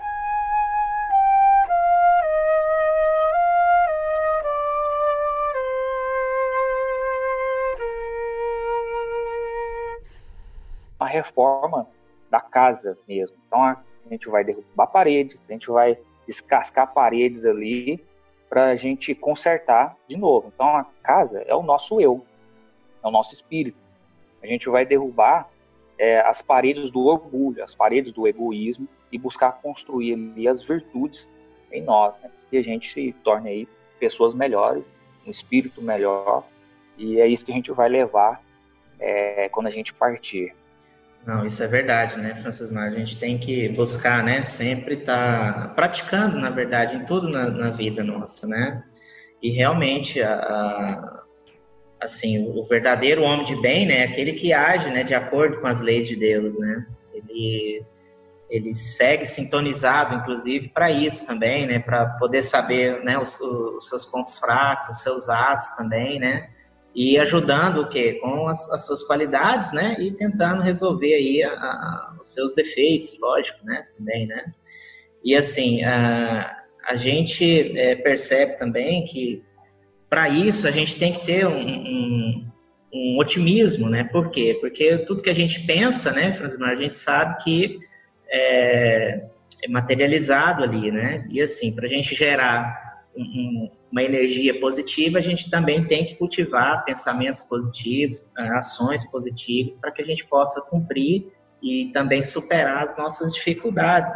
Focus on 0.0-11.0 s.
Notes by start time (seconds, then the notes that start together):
0.00 G#5
1.11 G5
1.67 F5
2.21 D#5
3.32 F5
3.87 D#5
4.43 D5
5.54 C5
7.78 A#4